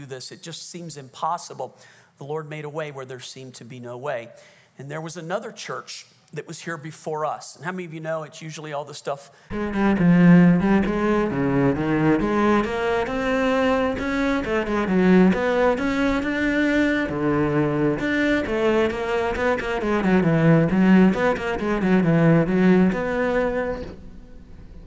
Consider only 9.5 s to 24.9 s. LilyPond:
\new Staff \with { instrumentName = "cello" } { \time 4/4 \tempo 4 = 134 gis8 g8 f4. g8 gis4 | cis4 dis4 gis4 ais4 | c'2 cis'4 a8 gis8 | fis4 b4 cis'4 d'4~ |
d'4 d2 d'4 | a4 ais4 b8 ais8 gis8 fis8 | e4 fis4 b8 ais8 gis8 fis8 | e4 fis4 b2 | }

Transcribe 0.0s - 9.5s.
this? It just seems impossible. The Lord made a way where there seemed to be no way. And there was another church that was here before us. And how many of you know it's usually all the stuff